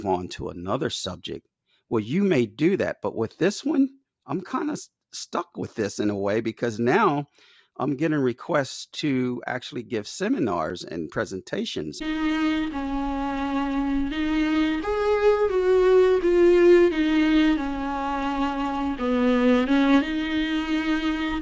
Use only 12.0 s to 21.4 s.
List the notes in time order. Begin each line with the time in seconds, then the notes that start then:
12.01 D#4
12.72 C#4
14.11 D#4
14.83 G#4
15.49 F#4
16.22 F4
16.91 D#4
17.57 C#4
18.98 B3
19.67 C#4
20.01 D#4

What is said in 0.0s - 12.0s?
on to another subject well you may do that but with this one i'm kind of stuck with this in a way because now i'm getting requests to actually give seminars and presentations